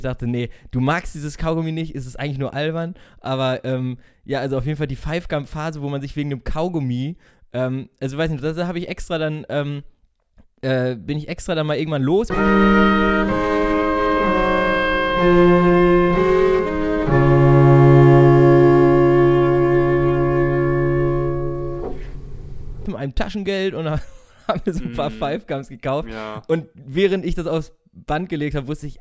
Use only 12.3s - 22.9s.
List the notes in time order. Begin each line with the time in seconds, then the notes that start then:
12.30 G3 D#4 A#4 D#5
13.27 G#3 G#4 C5
14.24 F#3
15.19 F3 F4
16.14 G#3 F#4
16.64 D#4
17.06 C#3 F4 C#5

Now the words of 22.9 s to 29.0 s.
mit einem Taschengeld und habe mir so ein paar Mhm. Five Gums gekauft. Ja. Und während ich das aufs Band gelegt habe, wusste ich,